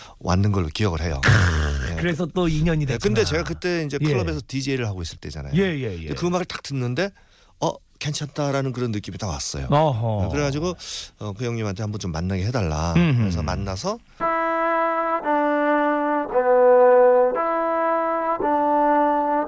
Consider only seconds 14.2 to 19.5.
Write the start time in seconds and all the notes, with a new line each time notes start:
14.20 E4
15.23 D4
16.32 B3
17.34 E4
18.42 D4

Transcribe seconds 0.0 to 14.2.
왔는 걸로 기억을 해요. 예. 그래서 또 인연이 네, 됐구나. 근데 제가 그때 이제 예. 클럽에서 DJ를 하고 있을 때잖아요. 예, 예, 예. 그 음악을 딱 듣는데 어 괜찮다라는 그런 느낌이 딱 왔어요. 어허. 그래가지고 어, 그 형님한테 한번 좀 만나게 해달라. 음흠. 그래서 만나서